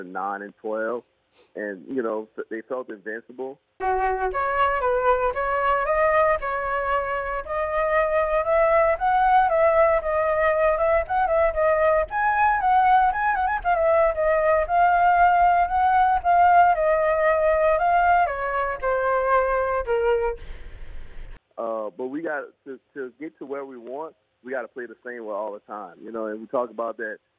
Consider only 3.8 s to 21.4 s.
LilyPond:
\new Staff \with { instrumentName = "flute" } { \time 4/4 \tempo 4 = 116 fis'4 cis''4 b'4 cis''4 | dis''4 cis''2 dis''4~ | dis''4 e''4 fis''4 e''4 | dis''4. e''8 fis''8 e''8 dis''4 |
gis''4 fis''4 gis''8 fis''16 gis''16 f''16 e''8. | dis''4 f''2 fis''4 | f''4 dis''2 f''4 | cis''4 c''2 ais'4 | }